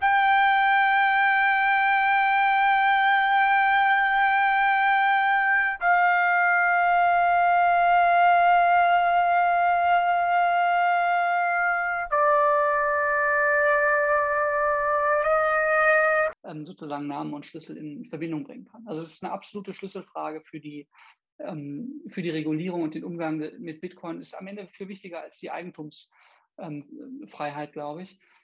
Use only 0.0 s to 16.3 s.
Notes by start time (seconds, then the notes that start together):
0.00 G5
5.80 F5
12.11 D5
15.23 D#5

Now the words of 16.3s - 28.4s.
sozusagen Namen und Schlüssel in Verbindung bringen kann. Also es ist eine absolute Schlüsselfrage für die, ähm, für die Regulierung und den Umgang mit Bitcoin. Ist am Ende viel wichtiger als die Eigentumsfreiheit, ähm, glaube ich.